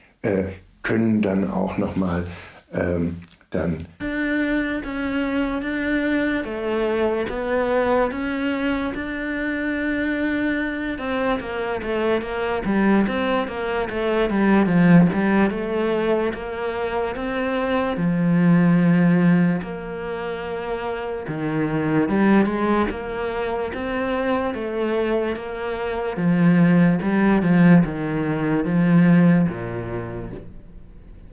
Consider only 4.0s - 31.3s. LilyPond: \new Staff \with { instrumentName = "cello" } { \time 4/4 \tempo 4 = 73 d'4 cis'4 d'4 a4 | b4 cis'4 d'2~ | d'8 c'8 ais8 a8 ais8 g8 c'8 ais8 | a8 g8 f8 g8 a4 ais4 |
c'4 f2 ais4~ | ais4 dis4 g8 gis8 ais4 | c'4 a4 ais4 f4 | g8 f8 dis4 f4 ais,4 | }